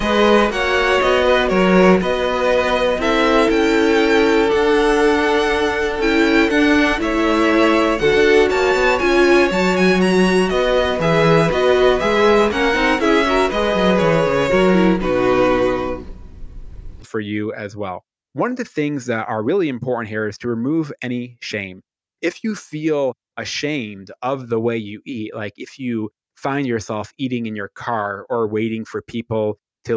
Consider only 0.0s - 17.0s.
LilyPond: <<
  \new Staff \with { instrumentName = "violin" } { \time 4/4 \tempo 4 = 120 dis''4 fis''4 dis''4 cis''4 | dis''2 e''4 g''4~ | g''4 fis''2. | g''4 fis''4 e''2 |
fis''4 a''4 gis''4 a''8 gis''8 | ais''4 dis''4 e''4 dis''4 | e''4 fis''4 e''4 dis''4 | cis''2 b'2 | }
  \new Staff \with { instrumentName = "violin" } { \time 4/4 b'4 cis''4. b'8 ais'4 | b'2 a'2~ | a'1~ | a'2 cis''2 |
a'4 cis''2.~ | cis''4 b'2.~ | b'4 ais'4 gis'8 ais'8 b'4~ | b'4 ais'4 fis'2 | }
  \new Staff \with { instrumentName = "viola" } { \time 4/4 gis'4 fis'2.~ | fis'2 e'2~ | e'4 d'2. | e'4 d'4 e'2 |
fis'2 f'4 fis'4~ | fis'2 gis'4 fis'4 | gis'4 cis'8 dis'8 e'8 fis'8 gis'4~ | gis'4 fis'8 e'8 dis'2 | }
  \new Staff \with { instrumentName = "cello" } { \time 4/4 gis4 ais4 b4 fis4 | b2 c'4 cis'4~ | cis'4 d'2. | cis'4 d'4 a2 |
d16 d'8. ais8 b8 cis'4 fis4~ | fis4 b4 e4 b4 | gis4 ais8 c'8 cis'4 gis8 fis8 | e8 cis8 fis4 b,2 | }
>>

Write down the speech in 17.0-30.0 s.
for you as well. One of the things that are really important here is to remove any shame. If you feel ashamed of the way you eat, like if you find yourself eating in your car or waiting for people to